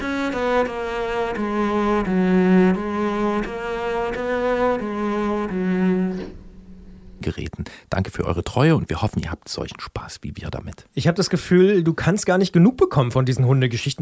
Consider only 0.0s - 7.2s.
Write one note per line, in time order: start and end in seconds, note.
0.00 0.32 C#4
0.32 0.66 B3
0.66 1.35 A#3
1.36 2.05 G#3
2.06 2.75 F#3
2.75 3.44 G#3
3.44 4.13 A#3
4.15 4.79 B3
4.79 5.48 G#3
5.49 6.18 F#3